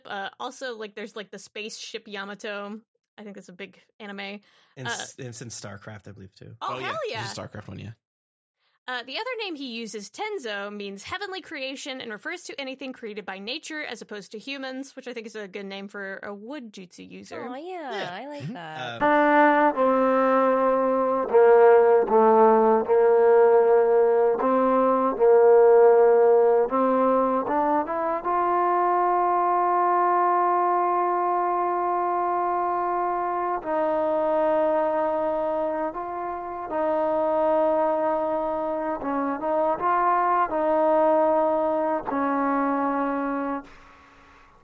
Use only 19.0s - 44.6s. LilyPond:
\new Staff \with { instrumentName = "trombone" } { \time 4/4 \tempo 4 = 78 d'4 c'2 ais4 | a4 ais2 c'4 | ais2 c'4 d'8 e'8 | f'1~ |
f'2. dis'4~ | dis'2 f'4 dis'4~ | dis'2 cis'8 dis'8 f'4 | dis'2 cis'2 | }